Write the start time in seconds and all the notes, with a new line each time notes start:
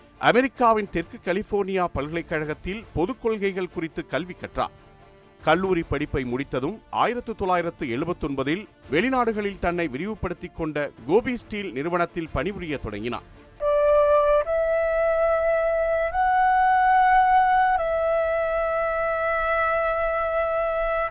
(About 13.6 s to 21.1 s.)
13.60 D5
14.44 E5
16.11 F#5
17.77 E5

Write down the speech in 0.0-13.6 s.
அமெரிக்காவின் தெற்கு கலிபோர்னியா பல்கலைக்கழகத்தில் பொதுக் கொள்கைகள் குறித்து கல்வி கற்றார். கல்லூரி படிப்பை முடித்ததும் ஆயிரத்து தொள்ளாயிரத்து எழுபத்தொன்பதில் வெளிநாடுகளில் தன்னை விரிவுபடுத்திக் கொண்ட கோபி ஸ்டீல் நிறுவனத்தில் பணிபுரிய தொடங்கினார்.